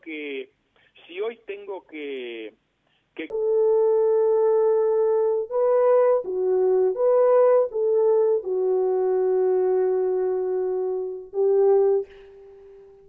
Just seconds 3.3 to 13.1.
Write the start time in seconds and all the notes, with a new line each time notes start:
3.30 A4
5.50 B4
6.24 F#4
6.95 B4
7.71 A4
8.43 F#4
11.33 G4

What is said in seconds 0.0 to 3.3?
que si hoy tengo que, que